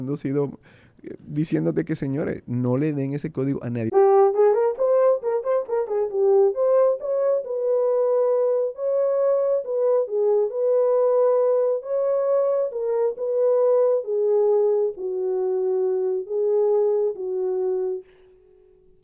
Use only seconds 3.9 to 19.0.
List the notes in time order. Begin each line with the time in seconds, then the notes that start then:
3.92 G4
4.34 G#4
4.53 A#4
4.77 C5
5.22 A#4
5.43 C5
5.68 A#4
5.87 G#4
6.10 G4
6.54 C5
6.99 C#5
7.44 B4
8.75 C#5
9.64 B4
10.07 G#4
10.50 B4
11.82 C#5
12.71 A#4
13.17 B4
14.04 G#4
14.96 F#4
16.26 G#4
17.15 F#4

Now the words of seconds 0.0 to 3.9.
Entonces, he ido diciéndote que, señores, no le den ese código a nadie.